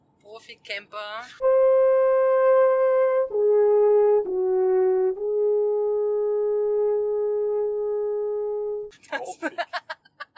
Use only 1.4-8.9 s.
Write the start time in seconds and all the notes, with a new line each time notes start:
1.40 C5
3.30 G#4
4.25 F#4
5.16 G#4